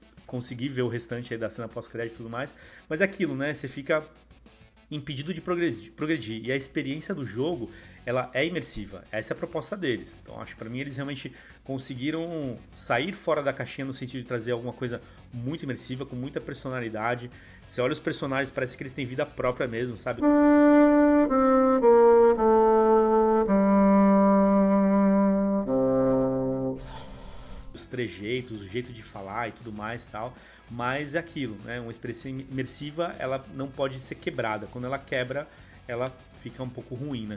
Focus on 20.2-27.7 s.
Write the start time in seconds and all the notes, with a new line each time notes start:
20.20 D4
21.28 C4
21.81 A#3
22.36 A3
23.47 G3
25.64 C3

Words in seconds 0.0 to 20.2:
consegui ver o restante aí da cena pós-crédito e tudo mais. Mas é aquilo, né? Você fica impedido de progredir, progredir. E a experiência do jogo, ela é imersiva. Essa é a proposta deles. Então, acho que para mim eles realmente conseguiram sair fora da caixinha no sentido de trazer alguma coisa muito imersiva, com muita personalidade. Você olha os personagens, parece que eles têm vida própria mesmo, sabe?